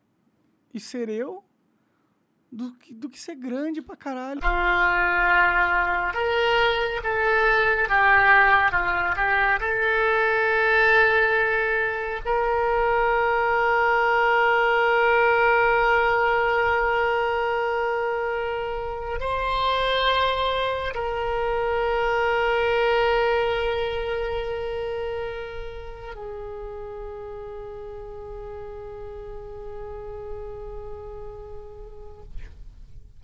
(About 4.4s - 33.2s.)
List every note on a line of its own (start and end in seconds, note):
4.42 6.14 F4
6.14 7.00 A#4
7.03 7.88 A4
7.88 8.71 G4
8.71 9.15 F4
9.16 9.59 G4
9.60 12.21 A4
12.25 19.19 A#4
19.19 20.93 C5
20.94 26.15 A#4
26.15 32.23 G#4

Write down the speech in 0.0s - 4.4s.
e ser eu do que, do que ser grande pra caralho.